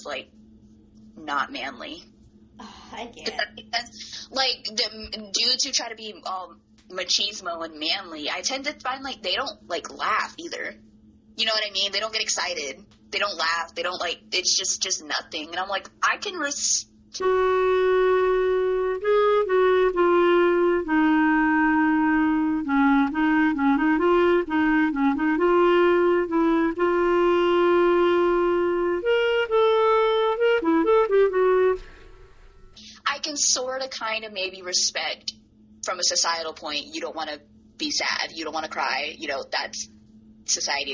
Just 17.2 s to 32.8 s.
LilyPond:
\new Staff \with { instrumentName = "clarinet" } { \time 4/4 \tempo 4 = 132 fis'1 | gis'4 fis'4 f'2 | dis'1 | cis'4 dis'4 cis'8 dis'8 f'4 |
dis'4 cis'8 dis'8 f'2 | e'4 f'2.~ | f'2 ais'4 a'4~ | a'4 ais'8 e'8 a'8 g'8 fis'4 | }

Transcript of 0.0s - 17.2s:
like not manly. I Does can't. that make sense? Like the dudes who try to be um, machismo and manly, I tend to find like they don't like laugh either. You know what I mean? They don't get excited. They don't laugh. They don't like. It's just just nothing. And I'm like, I can res,